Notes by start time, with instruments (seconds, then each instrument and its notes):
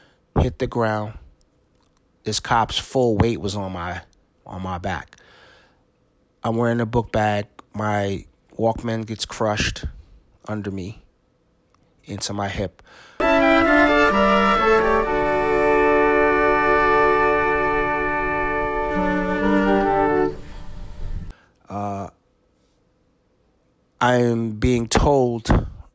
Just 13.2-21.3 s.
13.20 bassoon C#4, cello E4, flute E5, oboe A5
13.40 oboe G5
13.65 bassoon D4, cello F4, oboe F5
13.87 cello A4, flute D5
14.09 bassoon G3, cello A#4, oboe E5
14.57 bassoon A3, cello A4, flute C#5
14.80 cello G4, oboe D5
15.04 bassoon D3, cello F#4, flute A4
18.90 bassoon F#3, cello D4
19.40 bassoon G3, oboe A#4
19.64 flute G4
19.84 bassoon D3, oboe A4
20.07 flute F#4